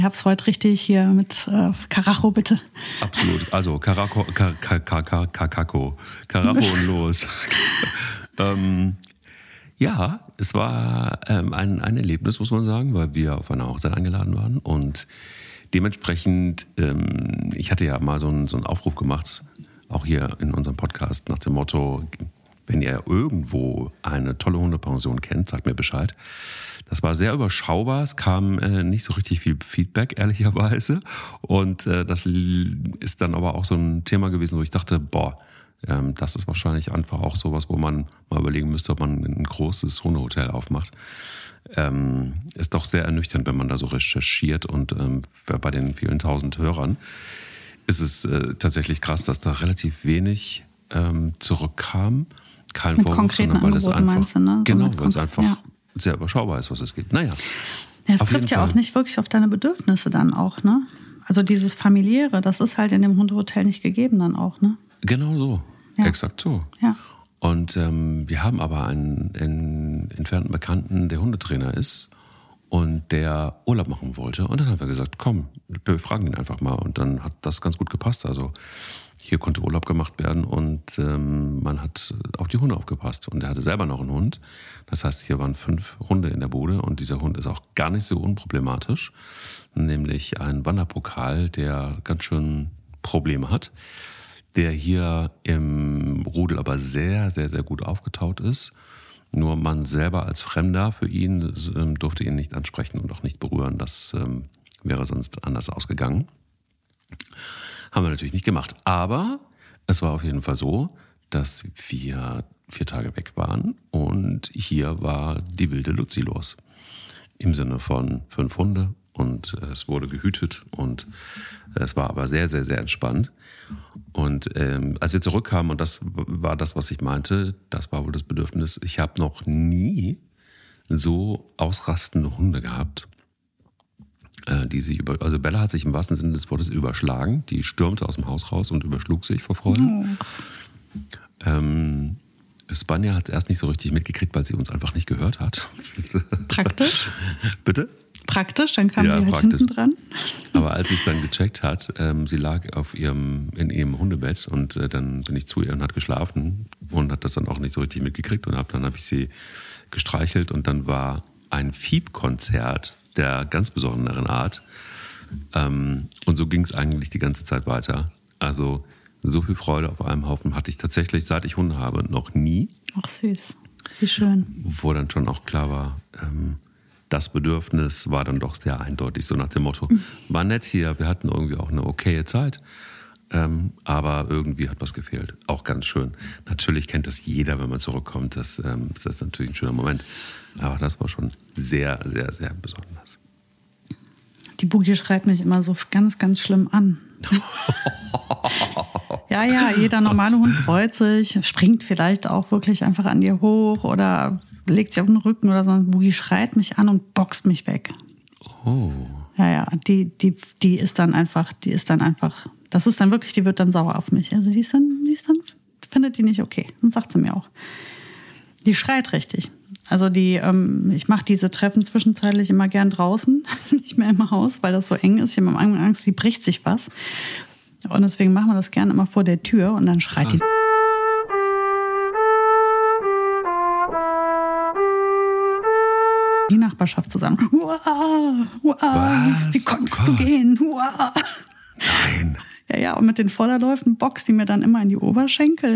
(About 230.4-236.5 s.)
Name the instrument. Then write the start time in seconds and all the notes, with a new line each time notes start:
trombone
230.40 A4
231.29 G4
232.14 A4
233.01 G4
233.44 F4
233.91 E4
234.74 G4
235.63 A4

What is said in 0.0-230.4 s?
Ich hab's heute richtig hier mit äh, Karacho, bitte. Absolut. Also Karacho, Kar Kar. Karacho und los. ähm, ja, es war ähm, ein, ein Erlebnis, muss man sagen, weil wir auf einer Hochzeit eingeladen waren und dementsprechend, ähm, ich hatte ja mal so einen, so einen Aufruf gemacht, auch hier in unserem Podcast nach dem Motto, wenn ihr irgendwo eine tolle Hundepension kennt, sagt mir Bescheid. Das war sehr überschaubar. Es kam äh, nicht so richtig viel Feedback, ehrlicherweise. Und äh, das ist dann aber auch so ein Thema gewesen, wo ich dachte, boah, ähm, das ist wahrscheinlich einfach auch sowas, wo man mal überlegen müsste, ob man ein großes Hundehotel aufmacht ähm, ist doch sehr ernüchternd, wenn man da so recherchiert und ähm, bei den vielen tausend Hörern ist es äh, tatsächlich krass, dass da relativ wenig ähm, zurückkam. Kein Mit Vorwurf, konkreten sondern weil Angeboten einfach, meinst du, ne? So genau, weil es einfach ja. sehr überschaubar ist, was es gibt. Naja, Ja, es trifft ja auch nicht wirklich auf deine Bedürfnisse dann auch, ne? Also dieses familiäre, das ist halt in dem Hundehotel nicht gegeben dann auch, ne? genau so, Ja. exakt so. Ja. Und ähm, wir haben aber einen, einen entfernten Bekannten, der Hundetrainer ist und der Urlaub machen wollte. Und dann haben wir gesagt, komm, wir fragen ihn einfach mal. Und dann hat das ganz gut gepasst. Also hier konnte Urlaub gemacht werden und ähm, man hat auf die Hunde aufgepasst. Und er hatte selber noch einen Hund. Das heißt, hier waren fünf Hunde in der Bude und dieser Hund ist auch gar nicht so unproblematisch. Nämlich ein Wanderpokal, der ganz schön Probleme hat der hier im Rudel aber sehr, sehr, sehr gut aufgetaut ist. Nur man selber als Fremder für ihn ähm, durfte ihn nicht ansprechen und auch nicht berühren. Das ähm, wäre sonst anders ausgegangen. Haben wir natürlich nicht gemacht. Aber es war auf jeden Fall so, dass wir vier Tage weg waren und hier war die wilde Luzi los. Im Sinne von fünf Hunde und äh, es wurde gehütet und es war aber sehr, sehr, sehr entspannt. Und ähm, als wir zurückkamen, und das war das, was ich meinte, das war wohl das Bedürfnis, ich habe noch nie so ausrastende Hunde gehabt, äh, die sich über, also Bella hat sich im wahrsten Sinne des Wortes überschlagen, die stürmte aus dem Haus raus und überschlug sich vor Freude. Ähm, Spanja hat es erst nicht so richtig mitgekriegt, weil sie uns einfach nicht gehört hat. Praktisch. Bitte? Praktisch, dann kam Ja, die halt praktisch. hinten dran. Aber als sie es dann gecheckt hat, ähm, sie lag auf ihrem, in ihrem Hundebett und äh, dann bin ich zu ihr und hat geschlafen und hat das dann auch nicht so richtig mitgekriegt und hab, dann habe ich sie gestreichelt und dann war ein Fiebkonzert der ganz besonderen Art. Ähm, und so ging es eigentlich die ganze Zeit weiter. Also so viel Freude auf einem Haufen hatte ich tatsächlich, seit ich Hunde habe, noch nie Ach süß. Wie schön. wo dann schon auch klar war, ähm, das Bedürfnis war dann doch sehr eindeutig, so nach dem Motto, war nett hier, wir hatten irgendwie auch eine okaye Zeit, ähm, aber irgendwie hat was gefehlt. Auch ganz schön. Natürlich kennt das jeder, wenn man zurückkommt, das ähm, ist das natürlich ein schöner Moment, aber das war schon sehr, sehr, sehr besonders. Die Boogie schreit mich immer so ganz, ganz schlimm an. ja, ja, jeder normale Hund freut sich, springt vielleicht auch wirklich einfach an dir hoch oder legt sich auf den Rücken oder so. Boogie schreit mich an und boxt mich weg. Oh, Ja, ja, die, die, die ist dann einfach, die ist dann einfach, das ist dann wirklich, die wird dann sauer auf mich. Also die ist dann, die ist dann, findet die nicht okay. Und sagt sie mir auch. Die schreit richtig. Also die, ähm, ich mache diese Treffen zwischenzeitlich immer gern draußen, nicht mehr im Haus, weil das so eng ist. Ich habe immer Angst, die bricht sich was. Und deswegen machen wir das gerne immer vor der Tür und dann schreit die Krass.